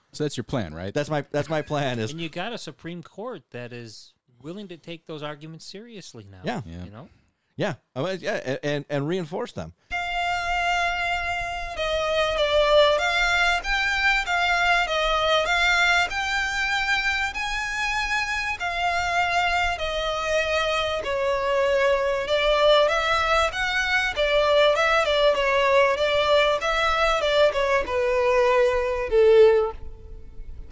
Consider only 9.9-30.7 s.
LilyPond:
\new Staff \with { instrumentName = "violin" } { \time 4/4 \tempo 4 = 97 f''2. dis''4 | d''4 f''4 g''4 f''4 | dis''4 f''4 g''2 | gis''2 f''2 |
dis''2 cis''2 | d''4 e''4 fis''4 d''4 | e''8 d''8 cis''4 d''4 e''4 | d''8 cis''8 b'2 a'4 | }